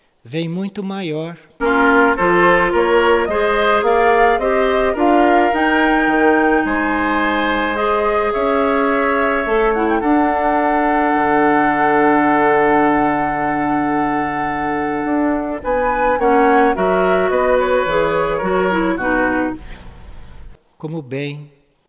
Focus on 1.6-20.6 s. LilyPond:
<<
  \new Staff \with { instrumentName = "flute" } { \time 4/4 \tempo 4 = 107 ais'4 c''4 cis''4 dis''4 | f''4 dis''4 f''4 g''4~ | g''4 gis''2 dis''4 | e''2~ e''8 fis''16 g''16 fis''4~ |
fis''1~ | fis''1~ | fis''4 gis''4 fis''4 e''4 | dis''8 cis''2~ cis''8 b'4 | }
  \new Staff \with { instrumentName = "oboe" } { \time 4/4 f'4 a'4 ais'4 c''4 | d''4 c''4 ais'2~ | ais'4 c''2. | cis''2. a'4~ |
a'1~ | a'1~ | a'4 b'4 cis''4 ais'4 | b'2 ais'4 fis'4 | }
  \new Staff \with { instrumentName = "clarinet" } { \time 4/4 cis'4 f'2 gis'4~ | gis'4 g'4 f'4 dis'4~ | dis'2. gis'4~ | gis'2 a'8 e'8 d'4~ |
d'1~ | d'1~ | d'2 cis'4 fis'4~ | fis'4 gis'4 fis'8 e'8 dis'4 | }
  \new Staff \with { instrumentName = "bassoon" } { \time 4/4 ais4 f4 ais4 gis4 | ais4 c'4 d'4 dis'4 | dis4 gis2. | cis'2 a4 d'4~ |
d'4 d2.~ | d1 | d'4 b4 ais4 fis4 | b4 e4 fis4 b,4 | }
>>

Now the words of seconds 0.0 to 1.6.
vem muito maior